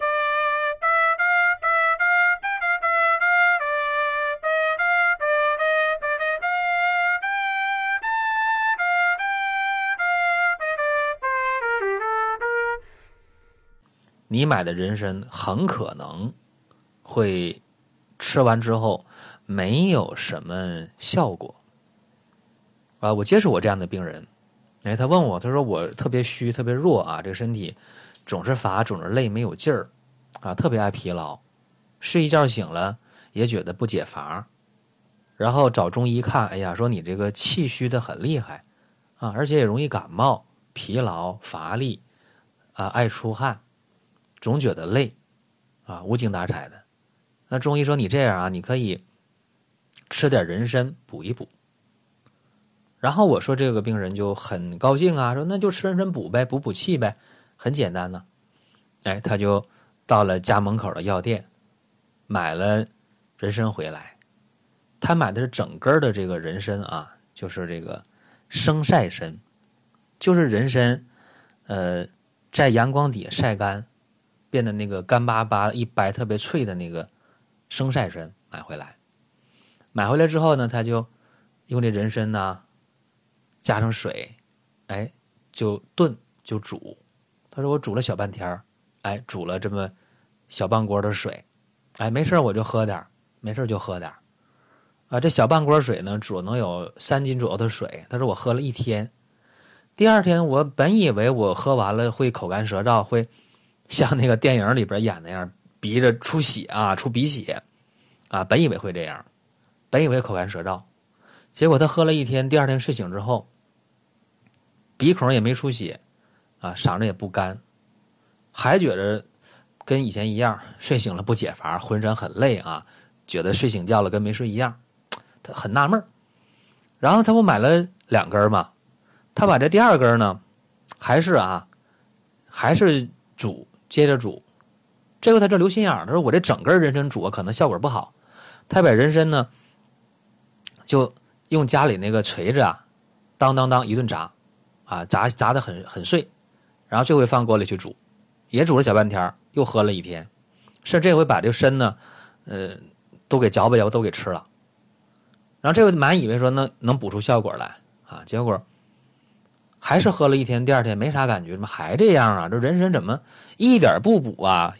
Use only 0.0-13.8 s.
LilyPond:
\new Staff \with { instrumentName = "trumpet" } { \time 4/4 \tempo 4 = 150 d''2 e''4 f''4 | e''4 f''4 g''8 f''8 e''4 | f''4 d''2 dis''4 | f''4 d''4 dis''4 d''8 dis''8 |
f''2 g''2 | a''2 f''4 g''4~ | g''4 f''4. dis''8 d''4 | c''4 ais'8 g'8 a'4 ais'4 | }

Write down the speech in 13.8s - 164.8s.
你买的人参很可能会吃完之后没有什么效果啊！我接触过这样的病人，哎，他问我，他说我特别虚，特别弱啊，这个身体总是乏，总是累，没有劲儿啊，特别爱疲劳，睡一觉醒了也觉得不解乏，然后找中医看，哎呀，说你这个气虚的很厉害啊，而且也容易感冒、疲劳、乏力啊，爱出汗。总觉得累，啊，无精打采的。那中医说你这样啊，你可以吃点人参补一补。然后我说这个病人就很高兴啊，说那就吃人参补呗，补补气呗，很简单呢。哎，他就到了家门口的药店，买了人参回来。他买的是整根的这个人参啊，就是这个生晒参，就是人参，呃，在阳光底下晒干。变得那个干巴巴、一掰特别脆的那个生晒参买回来，买回来之后呢，他就用这人参呢加上水，哎，就炖就煮。他说我煮了小半天哎，煮了这么小半锅的水，哎，没事我就喝点没事就喝点啊，这小半锅水呢，煮能有三斤左右的水。他说我喝了一天，第二天我本以为我喝完了会口干舌燥会。像那个电影里边演那样，鼻着出血啊，出鼻血，啊，本以为会这样，本以为口干舌燥，结果他喝了一天，第二天睡醒之后，鼻孔也没出血，啊，嗓子也不干，还觉着跟以前一样，睡醒了不解乏，浑身很累啊，觉得睡醒觉了跟没睡一样，他很纳闷然后他不买了两根嘛，他把这第二根呢，还是啊，还是煮。接着煮，这回他这留心眼儿，他说我这整根人参煮可能效果不好，他把人参呢，就用家里那个锤子啊，当当当一顿砸，啊砸砸的很很碎，然后这回放锅里去煮，也煮了小半天，又喝了一天，是这回把这个参呢，呃，都给嚼吧嚼吧都给吃了，然后这回满以为说能能补出效果来啊，结果。还是喝了一天，第二天没啥感觉，怎么还这样啊？这人参怎么一点不补啊？